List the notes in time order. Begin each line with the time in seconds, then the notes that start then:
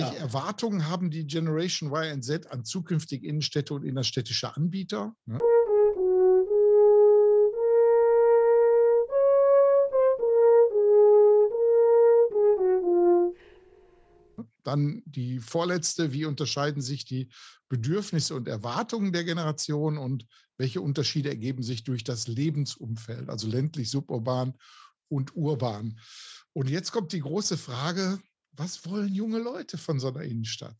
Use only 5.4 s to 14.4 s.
5.40 A#4
5.66 G#4
5.96 F#4
6.46 G#4
7.52 A#4
9.09 C#5
9.91 C5
10.19 A#4
10.70 G#4
11.50 A#4
12.31 G#4
12.57 F#4
12.81 F4